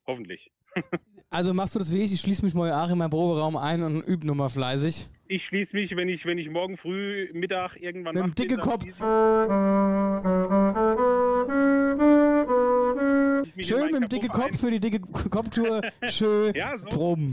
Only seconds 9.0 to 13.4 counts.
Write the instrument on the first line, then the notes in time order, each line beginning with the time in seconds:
bassoon
9.00 A3
9.47 G3
10.23 F#3
10.48 G3
10.73 A3
10.95 B3
11.47 C#4
11.97 D4
12.46 B3
12.94 C#4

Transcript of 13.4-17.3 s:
Schön mit dem dicke Kopf für die dicke Kopftour. Schön ein. Ja, so proben.